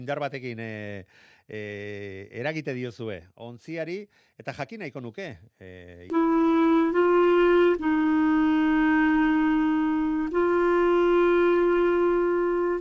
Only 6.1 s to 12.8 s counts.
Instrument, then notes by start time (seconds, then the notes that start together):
clarinet
6.10 E4
6.92 F4
7.79 D#4
10.31 F4